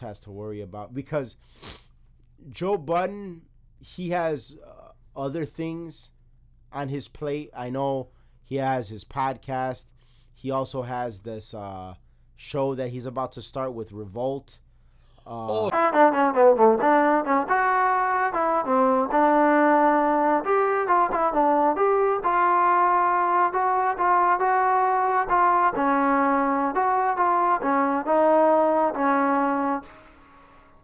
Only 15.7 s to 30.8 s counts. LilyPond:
\new Staff \with { instrumentName = "trombone" } { \time 4/4 \tempo 4 = 136 e'8 d'8 cis'8 b8 a8 d'4 cis'8 | fis'2 e'8. c'4 d'16~ | d'2~ d'8. g'4 f'16~ | f'16 e'8 d'4 g'4 f'4~ f'16~ |
f'4.~ f'16 fis'4 f'4 fis'16~ | fis'4.~ fis'16 f'4 cis'4~ cis'16~ | cis'4 fis'4 f'4 cis'4 | dis'2 cis'2 | }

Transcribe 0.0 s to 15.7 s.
has to worry about because Joe Budden, he has uh, other things on his plate. I know he has his podcast. He also has this uh, show that he's about to start with Revolt. oh,